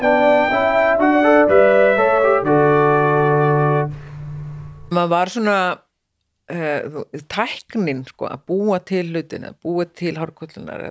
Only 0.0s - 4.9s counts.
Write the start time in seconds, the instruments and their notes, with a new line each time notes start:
0.00 tuba B3, trombone D4, horn D5, trumpet G5
0.49 tuba C#4, trombone E4, horn E5
0.98 tuba D4, trombone F#4, trumpet F#5
1.12 horn D5
1.23 trombone A4
1.48 tuba G3, trombone B4, trumpet E5
1.96 tuba A3, trombone A4, horn C#5
2.23 trombone G4
2.42 tuba D3, trombone F#4, horn A4, trumpet D5